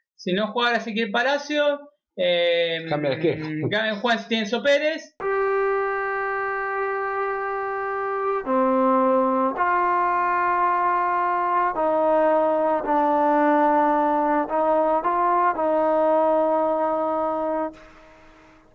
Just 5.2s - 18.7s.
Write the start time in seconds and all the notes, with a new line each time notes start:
5.20 G4
8.45 C4
9.56 F4
11.75 D#4
12.84 D4
14.49 D#4
15.03 F4
15.55 D#4